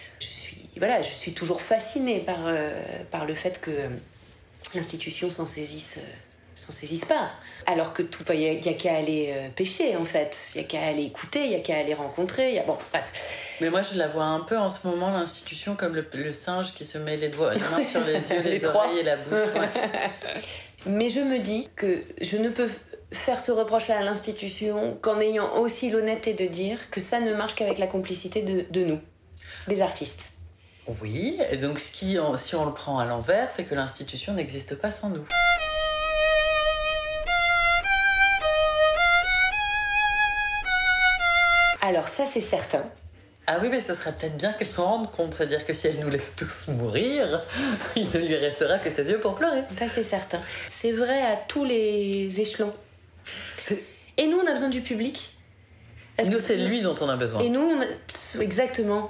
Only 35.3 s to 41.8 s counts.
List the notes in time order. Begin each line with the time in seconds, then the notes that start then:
35.30 F5
35.57 D#5
37.26 F5
37.83 G5
38.41 D#5
38.96 F5
39.23 F#5
39.51 G#5
40.64 F#5
41.19 F5